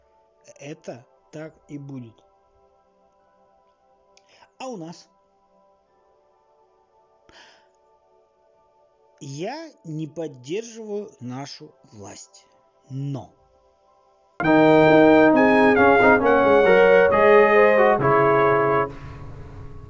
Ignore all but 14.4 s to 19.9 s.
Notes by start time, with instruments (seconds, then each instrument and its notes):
14.40 tuba D#3, trombone D#4, horn A#4, trumpet G5
14.89 tuba D#4
15.33 tuba C4, horn G#4, trumpet G#5
15.75 trombone C#4, tuba C#4, trumpet F5
16.01 tuba C4, trombone D#4
16.19 tuba A#3, trombone C#4, horn C#5, trumpet F#5
16.44 tuba G#3
16.64 tuba F#3, trombone A#4
17.10 tuba G#3, trombone G#4, trumpet D#5
17.53 horn C5
17.77 trombone F#4
17.98 tuba C#3, trombone E4, horn G#4, trumpet C#5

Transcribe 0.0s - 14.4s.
Это так и будет. А у нас? Я не поддерживаю нашу власть. Но